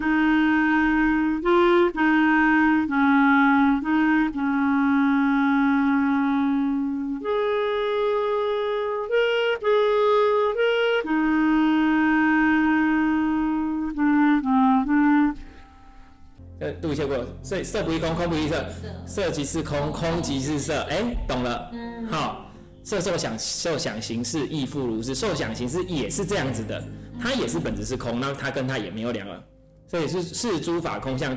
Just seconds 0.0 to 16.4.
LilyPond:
\new Staff \with { instrumentName = "clarinet" } { \time 4/4 \tempo 4 = 125 dis'2. f'4 | dis'2 cis'2 | dis'4 cis'2.~ | cis'2. gis'4~ |
gis'2. ais'4 | gis'2 ais'4 dis'4~ | dis'1~ | dis'4 d'4 c'4 d'4 | }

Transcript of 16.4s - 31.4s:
呃，度一切过，所以色不异空，空不异色，色。即是空，空。即是色，哎，懂了。嗯，好，色受想受想行识亦复如是，受想行识也是这样子的，它也是本质是空，那它跟它也没有两个，所以是是诸法空相。